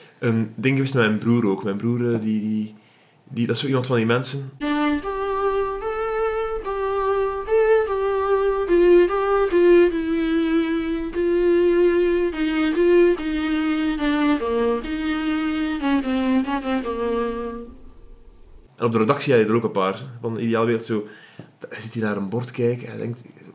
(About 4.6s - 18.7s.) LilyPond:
\new Staff \with { instrumentName = "viola" } { \time 4/4 \tempo 4 = 147 d'4 g'2 a'4~ | a'4 g'2 a'4 | g'2 f'4 g'4 | f'4 e'2. |
f'2. dis'4 | f'4 dis'2 d'4 | ais4 dis'2~ dis'8 cis'8 | c'4 cis'8 c'8 ais2 | }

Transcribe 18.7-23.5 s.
En op de redactie had je er ook een paar. Van de Ideaalwereld zo... Hij zit hier naar een bord kijken en hij denkt...